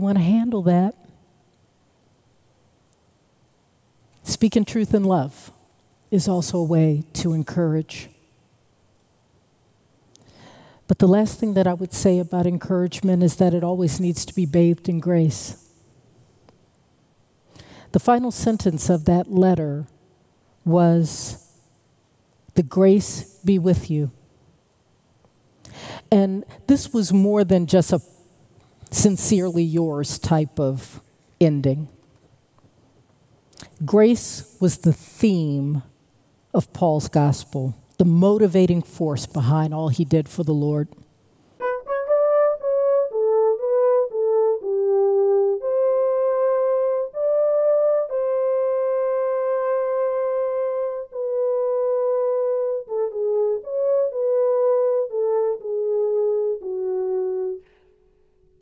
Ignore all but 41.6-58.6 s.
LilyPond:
\new Staff \with { instrumentName = "horn" } { \time 4/4 \tempo 4 = 120 b'8 cis''8 d''4 cis''4 a'4 | b'4 a'4 g'2 | c''2. d''4~ | d''4 c''2.~ |
c''2. b'4~ | b'2~ b'8 a'8 gis'4 | cis''4 b'2 a'4 | gis'2 fis'2 | }